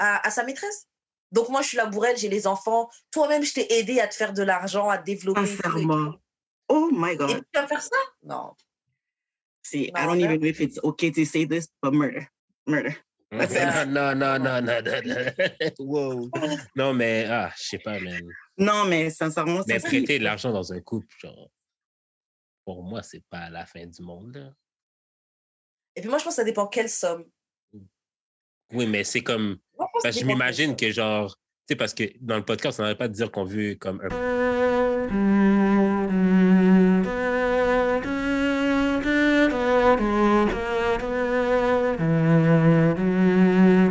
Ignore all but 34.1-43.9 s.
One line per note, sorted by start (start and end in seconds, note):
34.10 35.08 B3
35.10 36.08 G3
36.08 37.04 F#3
37.04 38.02 B3
38.03 39.02 C#4
39.03 39.51 D4
39.51 39.98 B3
39.98 40.47 G#3
40.52 40.99 A#3
40.99 41.98 B3
41.98 42.95 E3
42.95 43.91 F#3